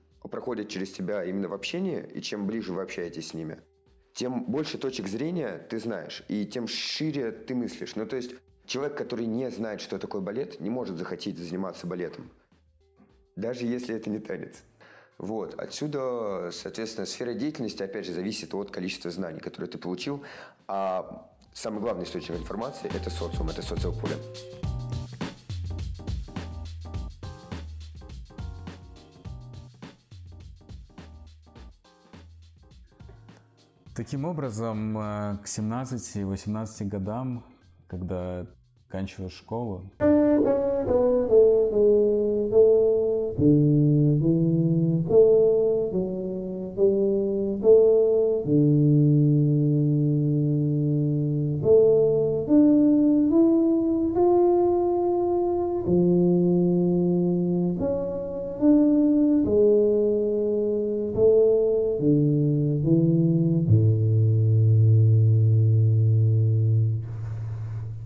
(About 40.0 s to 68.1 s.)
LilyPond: \new Staff \with { instrumentName = "tuba" } { \time 4/4 \tempo 4 = 71 d'8 cis'8 b8 a8 gis4 a4 | d4 e4 a4 fis4 | g4 a4 d2~ | d4.~ d16 a4 d'4 e'16~ |
e'8. f'2 f4~ f16~ | f4 cis'4 d'4 gis4~ | gis4 a4 d4 e4 | a,1 | }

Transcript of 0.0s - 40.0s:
проходят через тебя именно в общении, и чем ближе вы общаетесь с ними– тем больше точек зрения ты знаешь, и тем шире ты мыслишь. Ну, то есть человек, который не знает, что такое балет, не может захотеть заниматься балетом. Даже если это не танец. Вот. Отсюда, соответственно, сфера деятельности, опять же, зависит от количества знаний, которые ты получил. А самый главный источник информации– это социум, это социополе. Таким образом, э, к 17-18 годам, когда заканчиваешь школу,